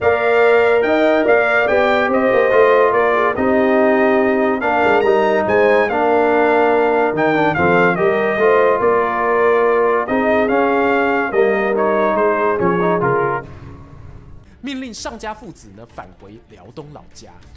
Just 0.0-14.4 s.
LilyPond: <<
  \new Staff \with { instrumentName = "trumpet" } { \time 4/4 \tempo 4 = 143 f''2 g''4 f''4 | g''4 dis''2 d''4 | dis''2. f''4 | ais''4 gis''4 f''2~ |
f''4 g''4 f''4 dis''4~ | dis''4 d''2. | dis''4 f''2 dis''4 | cis''4 c''4 cis''4 ais'4 | }
  \new Staff \with { instrumentName = "horn" } { \time 4/4 d''2 dis''4 d''4~ | d''4 c''2 ais'8 gis'8 | g'2. ais'4~ | ais'4 c''4 ais'2~ |
ais'2 a'4 ais'4 | c''4 ais'2. | gis'2. ais'4~ | ais'4 gis'2. | }
  \new Staff \with { instrumentName = "trombone" } { \time 4/4 ais'1 | g'2 f'2 | dis'2. d'4 | dis'2 d'2~ |
d'4 dis'8 d'8 c'4 g'4 | f'1 | dis'4 cis'2 ais4 | dis'2 cis'8 dis'8 f'4 | }
  \new Staff \with { instrumentName = "tuba" } { \time 4/4 ais2 dis'4 ais4 | b4 c'8 ais8 a4 ais4 | c'2. ais8 gis8 | g4 gis4 ais2~ |
ais4 dis4 f4 g4 | a4 ais2. | c'4 cis'2 g4~ | g4 gis4 f4 cis4 | }
>>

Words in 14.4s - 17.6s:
命令尚家父子呢返回辽东老家。